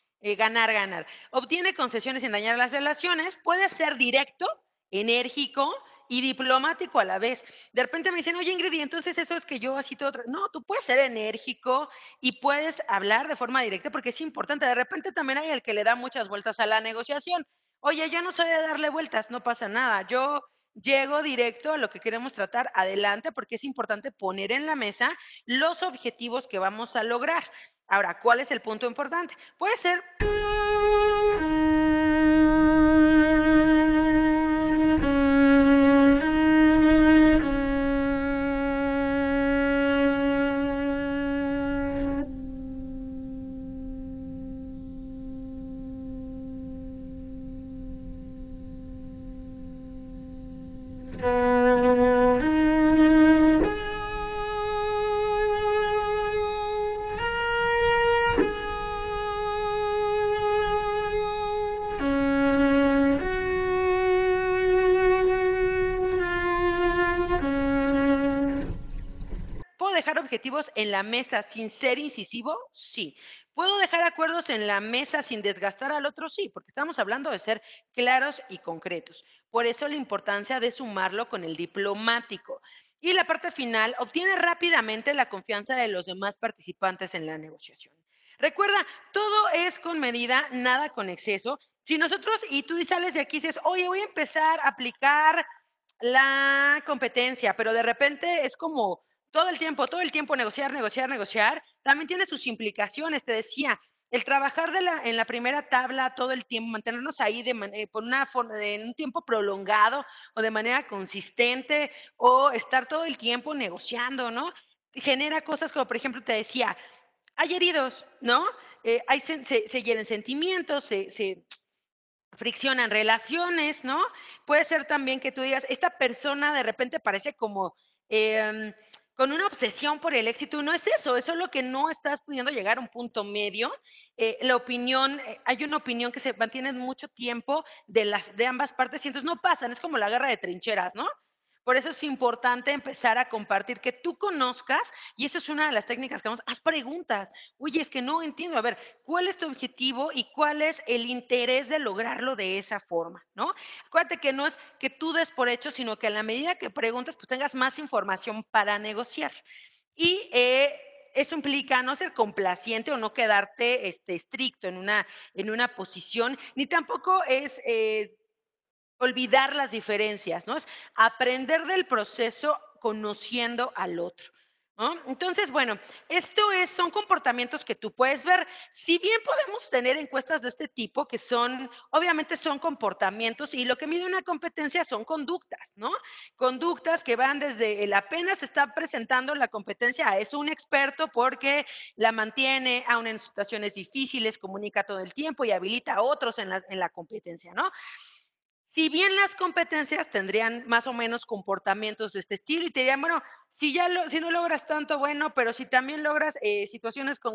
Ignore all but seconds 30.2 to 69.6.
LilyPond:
\new Staff \with { instrumentName = "cello" } { \time 4/4 \tempo 4 = 50 gis'4 dis'2. | cis'4 dis'4 cis'2~ | cis'2 c'2~ | c'1~ |
c'4. b4 dis'4 gis'8~ | gis'2~ gis'8 ais'4 gis'8~ | gis'2~ gis'8 cis'4 fis'8~ | fis'2 f'4 cis'4 | }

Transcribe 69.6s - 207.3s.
¿Puedo dejar objetivos en la mesa sin ser incisivo? Sí. ¿Puedo dejar acuerdos en la mesa sin desgastar al otro? Sí, porque estamos hablando de ser claros y concretos. Por eso la importancia de sumarlo con el diplomático. Y la parte final, obtiene rápidamente la confianza de los demás participantes en la negociación. Recuerda, todo es con medida, nada con exceso. Si nosotros y tú sales de aquí y dices, oye, voy a empezar a aplicar la competencia, pero de repente es como todo el tiempo, todo el tiempo negociar, negociar, negociar, también tiene sus implicaciones. Te decía, el trabajar en la primera tabla todo el tiempo, mantenernos ahí de, eh, por una en un tiempo prolongado o de manera consistente o estar todo el tiempo negociando, ¿no? Genera cosas como, por ejemplo, te decía, hay heridos, ¿no? Eh, hay, se, se, hieren sentimientos, se, se friccionan relaciones, ¿no? Puede ser también que tú digas, esta persona de repente parece como... Eh, con una obsesión por el éxito. No es eso, eso es lo que no estás pudiendo llegar a un punto medio. Eh, la opinión, eh, hay una opinión que se mantiene mucho tiempo de, las, de ambas partes y entonces no pasan, es como la guerra de trincheras, ¿no? Por eso es importante empezar a compartir, que tú conozcas, y eso es una de las técnicas que vamos, haz preguntas. Oye, es que no entiendo, a ver, ¿cuál es tu objetivo y cuál es el interés de lograrlo de esa forma? ¿No? Acuérdate que no es que tú des por hecho, sino que a la medida que preguntas, pues tengas más información para negociar. Y eh, eso implica no ser complaciente o no quedarte este, estricto en una, en una posición, ni tampoco es eh, olvidar las diferencias, ¿no? Es aprender del proceso conociendo al otro. ¿no? Entonces, bueno, esto es, son comportamientos que tú puedes ver. Si bien podemos tener encuestas de este tipo, que son, obviamente son comportamientos, y lo que mide una competencia son conductas, ¿no? Conductas que van desde el apenas está presentando la competencia es un experto porque la mantiene aún en situaciones difíciles, comunica todo el tiempo y habilita a otros en la, en la competencia, ¿no? Si bien las competencias tendrían más o menos comportamientos de este estilo y te dirían, bueno, si ya si no logras tanto, bueno, pero si también logras eh, situaciones con